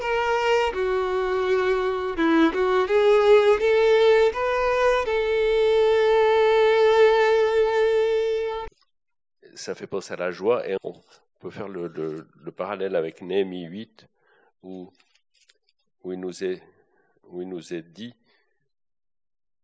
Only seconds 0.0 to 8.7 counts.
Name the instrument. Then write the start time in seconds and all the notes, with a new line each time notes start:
violin
0.00 A#4
0.73 F#4
2.17 E4
2.53 F#4
2.88 G#4
3.60 A4
4.33 B4
5.05 A4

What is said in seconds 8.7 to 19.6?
ça fait penser à la joie et on peut faire le, le, parallèle avec Néhémie 8 où, où, il nous est, où il nous est dit